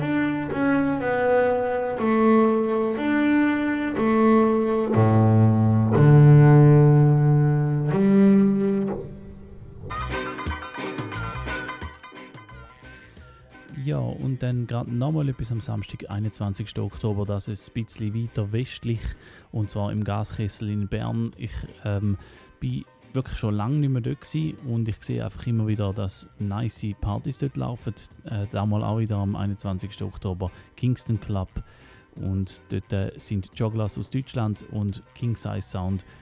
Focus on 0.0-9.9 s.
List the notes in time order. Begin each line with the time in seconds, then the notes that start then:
0.00 D4
0.51 C#4
1.00 B3
1.99 A3
2.97 D4
3.97 A3
4.94 A2
5.95 D3
7.90 G3